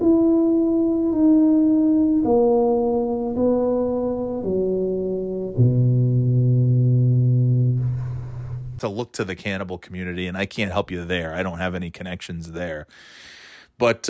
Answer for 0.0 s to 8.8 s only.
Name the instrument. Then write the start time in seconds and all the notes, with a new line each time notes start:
tuba
0.00 E4
1.11 D#4
2.24 A#3
3.35 B3
4.43 F#3
5.57 B2